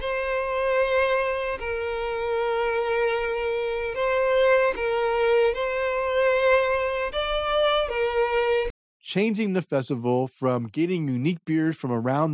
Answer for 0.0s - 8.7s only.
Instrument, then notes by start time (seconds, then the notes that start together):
violin
0.00 C5
1.59 A#4
3.94 C5
4.75 A#4
5.53 C5
7.12 D5
7.88 A#4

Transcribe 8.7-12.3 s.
changing the festival from getting unique beers from around